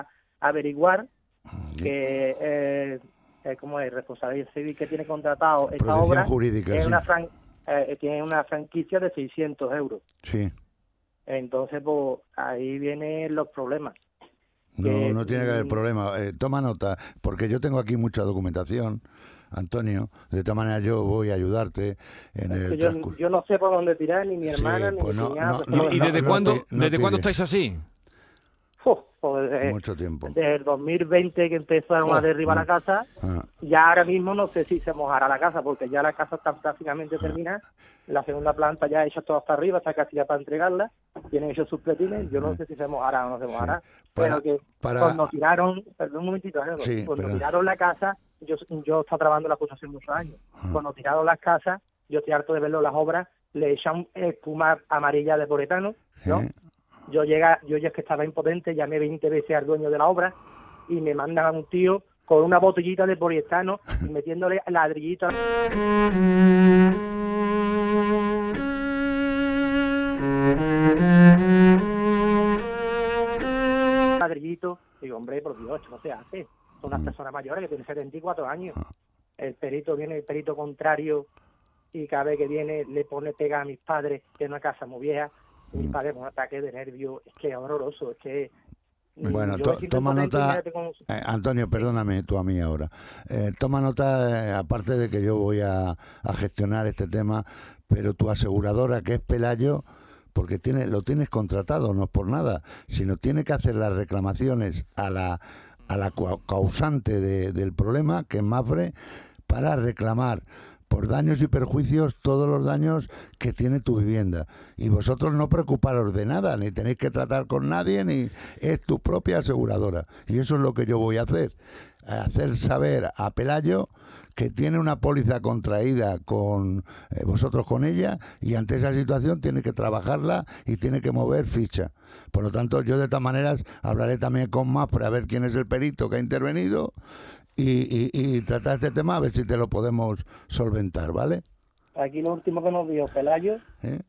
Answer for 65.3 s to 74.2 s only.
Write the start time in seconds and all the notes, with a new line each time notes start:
65.30 A#3
65.73 G#3
66.11 F#3
66.92 G#3
68.56 C#4
70.19 C#3
70.56 D#3
70.98 F3
71.38 F#3
71.78 G#3
72.59 A#3
73.42 C4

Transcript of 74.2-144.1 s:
ladrillito. Digo, hombre, por Dios, esto no se hace. Son unas personas mayores que tienen 74 años. El perito viene, el perito contrario, y cada vez que viene le pone pega a mis padres en una casa muy vieja. Y mis padres con un ataque de nervios. Es que es horroroso, es que... Bueno, to- toma nota, eh, Antonio, perdóname tú a mí ahora. Eh, toma nota, eh, aparte de que yo voy a, a gestionar este tema, pero tu aseguradora, que es Pelayo, porque tiene, lo tienes contratado, no es por nada, sino tiene que hacer las reclamaciones a la, a la causante de- del problema, que es Mafre, para reclamar por daños y perjuicios todos los daños que tiene tu vivienda. Y vosotros no preocuparos de nada, ni tenéis que tratar con nadie, ni es tu propia aseguradora. Y eso es lo que yo voy a hacer. Hacer saber a Pelayo que tiene una póliza contraída con eh, vosotros con ella y ante esa situación tiene que trabajarla y tiene que mover ficha. Por lo tanto, yo de todas maneras hablaré también con más para ver quién es el perito que ha intervenido y, y- y tratar este tema a ver si te lo podemos solventar, ¿vale? Aquí lo último que nos dijo Pelayo, ¿Eh?